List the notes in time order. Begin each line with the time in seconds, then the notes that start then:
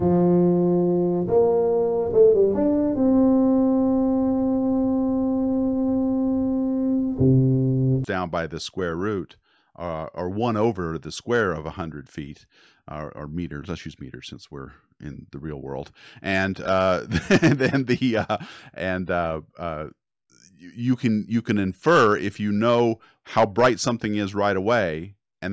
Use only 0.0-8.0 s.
0.00 F3
1.27 A#3
2.13 A3
2.34 G3
2.54 D4
2.95 C4
7.19 C3